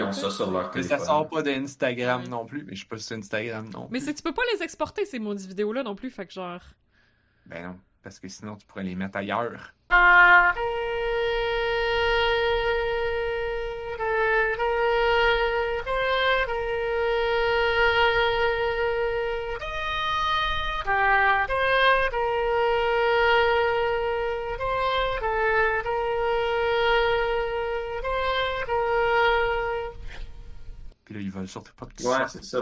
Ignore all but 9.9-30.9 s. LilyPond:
\new Staff \with { instrumentName = "oboe" } { \time 4/4 \tempo 4 = 96 f'4 ais'2.~ | ais'2~ ais'8 a'4 ais'8~ | ais'4. c''4 ais'4.~ | ais'2.~ ais'8 dis''8~ |
dis''4. g'4 c''4 ais'8~ | ais'2.~ ais'8 c''8~ | c''8 a'4 ais'2~ ais'8~ | ais'4 c''4 ais'2 | }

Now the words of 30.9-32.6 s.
Puis là, ils veulent surtout pas que Ouais, c'est ça.